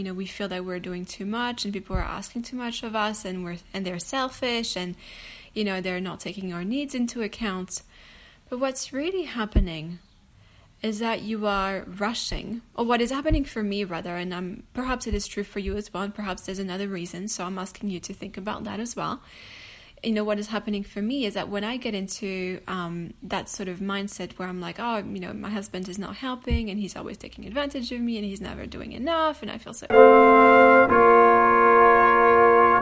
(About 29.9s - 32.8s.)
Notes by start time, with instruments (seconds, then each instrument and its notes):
29.90 tuba A3, trombone C4, horn C5, trumpet F5
30.88 tuba A#3, trombone F4, horn A#4, trumpet C#5